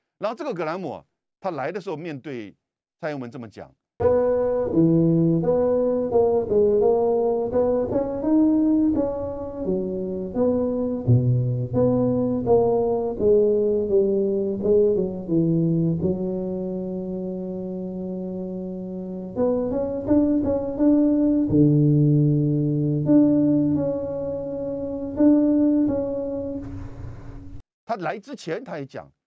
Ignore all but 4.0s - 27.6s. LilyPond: \new Staff \with { instrumentName = "tuba" } { \time 4/4 \tempo 4 = 85 b4 e4 b4 ais8 gis8 | ais4 b8 cis'8 dis'4 cis'4 | fis4 b4 b,4 b4 | ais4 gis4 g4 gis8 fis8 |
e4 fis2.~ | fis4.~ fis16 b8 cis'8 d'8 cis'8 d'16~ | d'8. d2~ d16 d'4 | cis'2 d'4 cis'4 | }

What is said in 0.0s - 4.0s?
然后这个格兰姆他来的时候面对蔡英文这么讲，